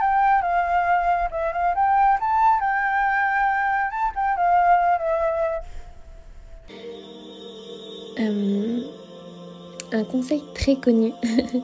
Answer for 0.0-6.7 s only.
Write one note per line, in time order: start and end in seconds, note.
0.00 0.42 G5
0.42 1.28 F5
1.31 1.52 E5
1.52 1.74 F5
1.75 2.18 G5
2.20 2.59 A5
2.59 3.90 G5
3.90 4.12 A5
4.15 4.36 G5
4.36 4.98 F5
4.98 5.63 E5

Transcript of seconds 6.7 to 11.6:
Euh, un conseil très connu